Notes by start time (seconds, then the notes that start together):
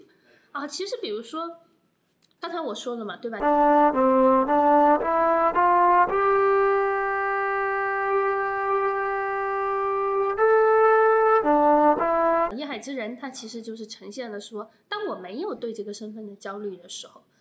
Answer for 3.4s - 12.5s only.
3.40 D4
3.93 C4
4.46 D4
5.01 E4
5.54 F4
6.09 G4
10.37 A4
11.43 D4
11.99 E4